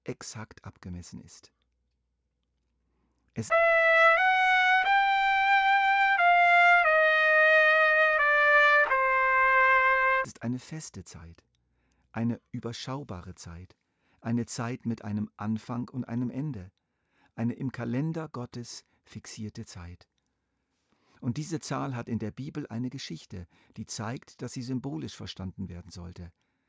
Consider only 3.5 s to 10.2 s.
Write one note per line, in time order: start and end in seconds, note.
3.50 4.17 E5
4.17 4.84 F#5
4.85 6.18 G5
6.18 6.84 F5
6.84 8.18 D#5
8.18 8.85 D5
8.90 10.24 C5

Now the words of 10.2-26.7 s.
ist eine feste Zeit, eine überschaubare Zeit, eine Zeit mit einem Anfang und einem Ende, eine im Kalender Gottes fixierte Zeit. Und diese Zahl hat in der Bibel eine Geschichte, die zeigt, dass sie symbolisch verstanden werden sollte.